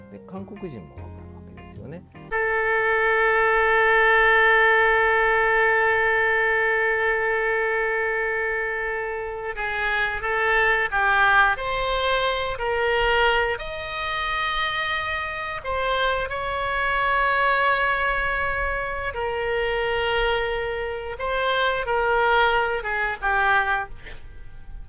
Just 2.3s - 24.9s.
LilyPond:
\new Staff \with { instrumentName = "oboe" } { \time 4/4 \tempo 4 = 89 a'1~ | a'1~ | a'2~ a'8. gis'4 a'16~ | a'8. g'4 c''4. ais'8.~ |
ais'8. dis''2. c''16~ | c''8. cis''2.~ cis''16~ | cis''4 ais'2. | c''4 ais'4. gis'8 g'4 | }